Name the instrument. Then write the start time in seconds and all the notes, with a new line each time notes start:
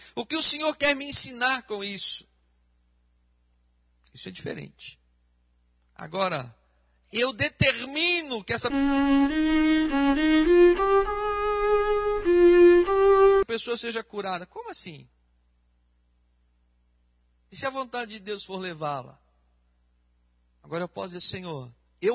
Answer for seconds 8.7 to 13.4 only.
viola
8.70 C#4
9.29 D#4
9.90 C#4
10.16 D#4
10.45 F4
10.77 G4
11.05 G#4
12.25 F4
12.86 G4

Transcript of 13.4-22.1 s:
pessoa seja curada. Como assim? E se a vontade de Deus for levá-la? Agora eu posso dizer, Senhor, eu